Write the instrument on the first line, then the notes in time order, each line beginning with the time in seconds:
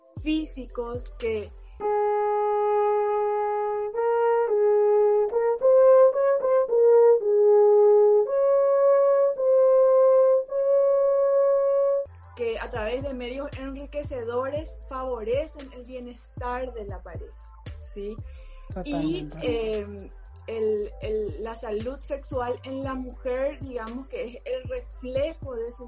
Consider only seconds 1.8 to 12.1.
horn
1.80 G#4
3.94 A#4
4.48 G#4
5.32 A#4
5.61 C5
6.12 C#5
6.40 C5
6.68 A#4
7.20 G#4
8.26 C#5
9.36 C5
10.48 C#5